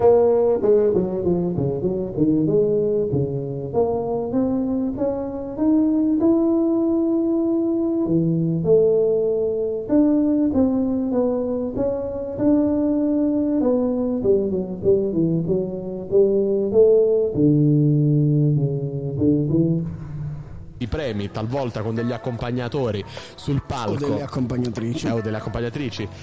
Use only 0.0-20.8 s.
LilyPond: \new Staff \with { instrumentName = "tuba" } { \time 4/4 \tempo 4 = 97 ais4 gis8 fis8 f8 cis8 fis8 dis8 | gis4 cis4 ais4 c'4 | cis'4 dis'4 e'2~ | e'4 e4 a2 |
d'4 c'4 b4 cis'4 | d'2 b4 g8 fis8 | g8 e8 fis4 g4 a4 | d2 cis4 d8 e8 | }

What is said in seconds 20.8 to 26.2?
i premi talvolta con degli accompagnatori sul o palco delle accompagnatrici. eh, o delle accompagnatrici.